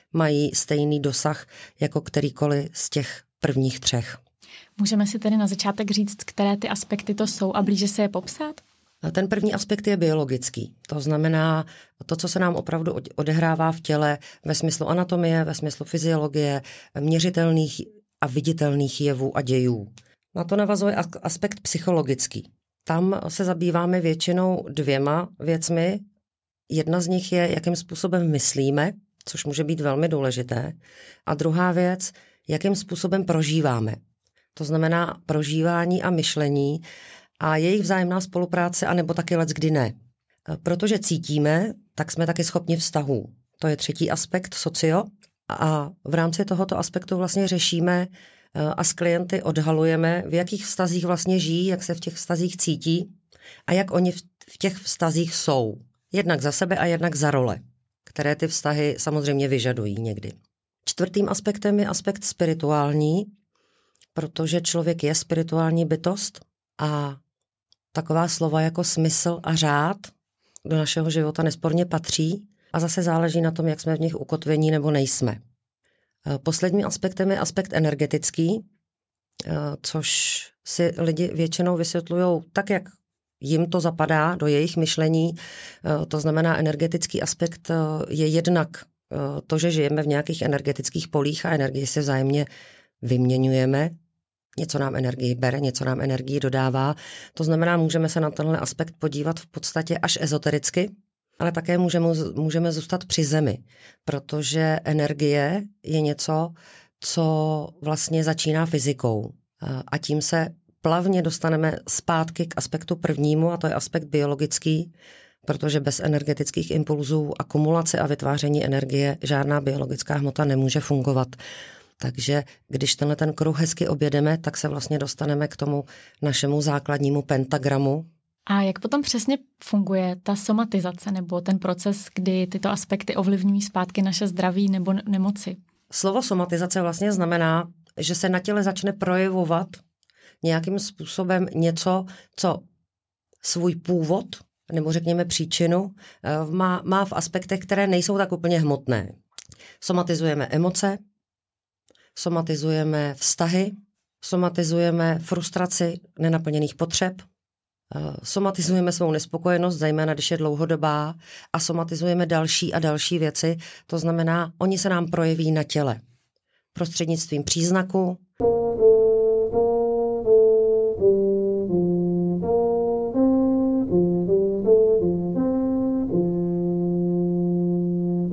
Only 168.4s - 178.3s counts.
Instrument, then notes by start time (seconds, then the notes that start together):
tuba
168.40 A#3
168.78 A3
169.52 A#3
170.24 A3
170.99 G3
171.69 F3
172.42 A#3
173.13 C4
173.90 F3
174.27 G3
174.64 A3
175.00 F3
175.35 C4
176.12 F3